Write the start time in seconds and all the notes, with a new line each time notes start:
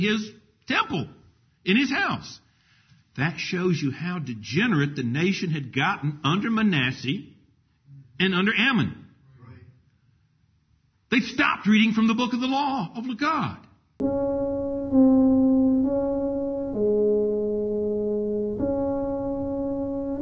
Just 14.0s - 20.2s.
14.00 C#4
14.90 C4
15.83 C#4
16.73 G#3
18.59 C#4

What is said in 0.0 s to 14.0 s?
His temple, in His house? That shows you how degenerate the nation had gotten under Manasseh and under Amon. They'd stopped reading from the book of the law of God.